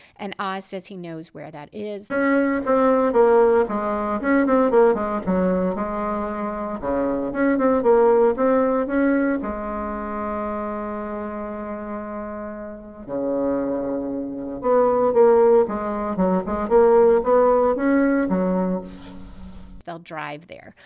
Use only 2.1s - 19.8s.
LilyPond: \new Staff \with { instrumentName = "bassoon" } { \time 4/4 \tempo 4 = 115 cis'4 c'4 ais4 gis4 | cis'8 c'8 ais8 gis8 fis4 gis4~ | gis4 cis4 cis'8 c'8 ais4 | c'4 cis'4 gis2~ |
gis1~ | gis4 cis2. | b4 ais4 gis4 fis8 gis8 | ais4 b4 cis'4 fis4 | }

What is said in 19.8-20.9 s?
They'll drive there.